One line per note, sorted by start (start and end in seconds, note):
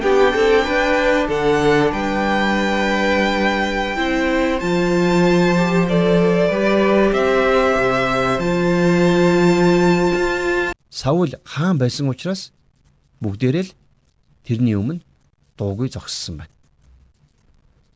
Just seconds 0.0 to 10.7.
0.00 0.34 B3
0.00 3.96 D4
0.00 0.33 G4
0.00 1.26 G5
0.33 0.66 C4
0.33 0.64 A4
0.64 1.28 D4
0.64 1.27 B4
1.28 1.91 D3
1.28 1.91 A4
1.28 1.92 F#5
1.91 3.97 G3
1.91 3.96 B4
1.91 4.59 G5
3.96 4.61 C4
3.96 4.59 E4
3.96 6.48 C5
4.59 6.49 F3
4.59 5.55 F4
4.59 5.85 A5
5.56 5.88 G4
5.88 6.51 A4
5.88 7.13 D5
6.48 7.12 G3
6.48 8.41 G4
6.48 7.11 B4
7.11 7.75 C4
7.11 10.73 C5
7.11 8.39 E5
7.75 8.38 C3
8.38 10.11 F3
8.38 10.73 F4
8.38 10.73 A5
10.14 10.73 F4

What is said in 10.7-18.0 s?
Саул хаан байсан учраас бүгдээрээ л тэрний өмнө дуугүй зогссон байна.